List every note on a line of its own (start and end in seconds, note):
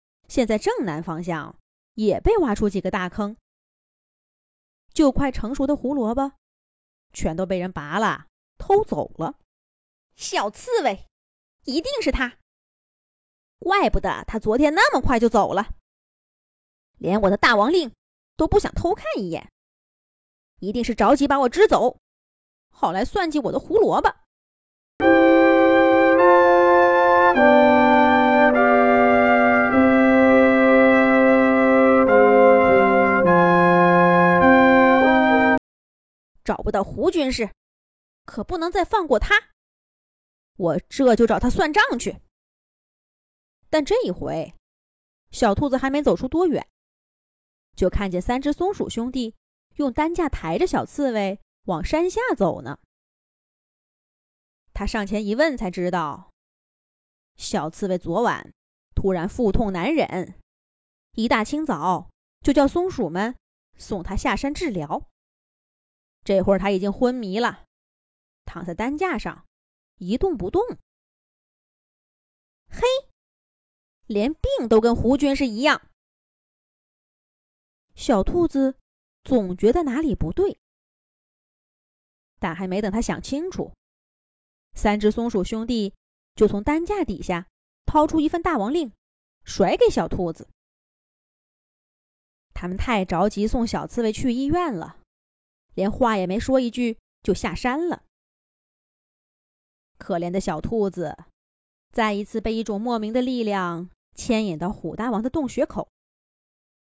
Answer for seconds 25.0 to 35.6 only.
25.00 26.19 E4
25.00 26.17 G4
25.00 27.36 C5
25.00 26.18 G5
26.17 27.35 F4
26.17 27.34 F4
26.17 27.34 A5
27.34 29.70 B3
27.34 28.53 D4
27.34 29.72 D5
27.34 28.52 G5
28.54 32.07 G4
28.54 29.71 F5
29.71 32.06 C4
29.71 35.30 C5
29.71 32.06 E5
32.06 32.64 G#3
32.06 33.25 C4
32.06 33.25 F5
32.67 33.22 G3
33.22 34.40 F3
33.22 35.01 F4
33.22 34.40 G#5
34.40 35.58 C4
34.40 35.58 G5
35.03 35.58 D#4
35.30 35.58 A#4